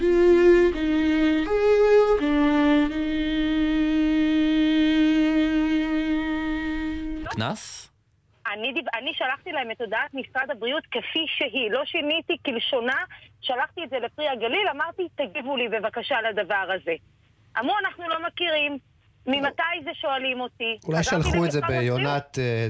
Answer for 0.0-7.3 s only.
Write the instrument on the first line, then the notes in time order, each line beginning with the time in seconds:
viola
0.00 F4
0.74 D#4
1.46 G#4
2.19 D4
2.89 D#4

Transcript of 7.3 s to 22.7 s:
הקנס? אני, דיב... אני שלחתי להם את הודעת משרד הבריאות כפי שהיא, לא שיניתי כלשונה, שלחתי את זה לפרי הגליל, אמרתי, תגיבו לי בבקשה לדבר הזה. אמרו, אנחנו לא מכירים. ממתי זה שואלים אותי? אולי שלחו את זה. ביונת אה,